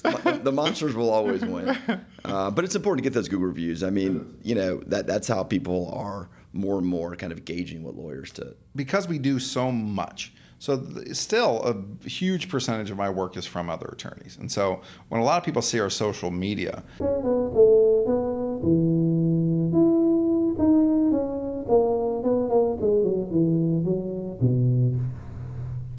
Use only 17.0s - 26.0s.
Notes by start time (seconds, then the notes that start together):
17.00 C#4
17.23 B3
17.54 A3
18.06 B3
18.63 E3
19.72 E4
20.58 D#4
21.11 C#4
21.68 A#3
22.23 B3
22.49 A#3
22.80 G#3
23.03 F#3
23.31 E3
23.84 F#3
24.41 B2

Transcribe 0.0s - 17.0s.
the, the monsters will always win. Uh, but it's important to get those Google reviews. I mean, you know, that that's how people are more and more kind of gauging what lawyers to. because we do so much. So th- still a huge percentage of my work is from other attorneys. And so when a lot of people see our social media,